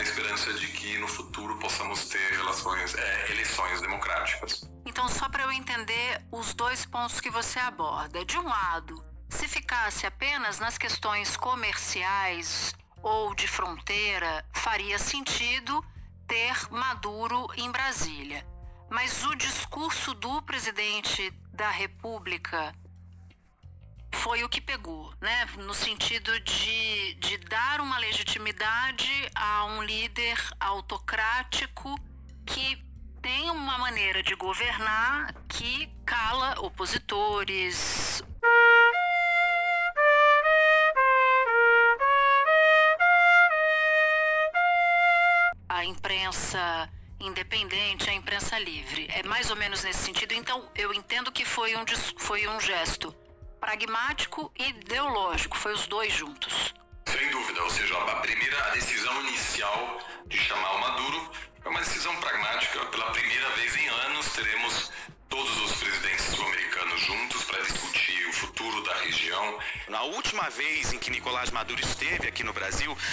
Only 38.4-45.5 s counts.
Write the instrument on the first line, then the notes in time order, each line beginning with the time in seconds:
trumpet
38.42 A#4
38.92 F5
39.96 D5
40.42 D#5
40.95 C5
41.46 A#4
41.99 C#5
42.45 D#5
42.99 F5
43.49 D#5
44.53 F5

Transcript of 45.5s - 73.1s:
a imprensa independente, a imprensa livre. É mais ou menos nesse sentido. Então, eu entendo que foi um, foi um gesto pragmático e ideológico, foi os dois juntos. Sem dúvida, ou seja, a primeira decisão inicial de chamar o Maduro é uma decisão pragmática. Pela primeira vez em anos, teremos todos os presidentes sul-americanos juntos para discutir o futuro da região. Na última vez em que Nicolás Maduro esteve aqui no Brasil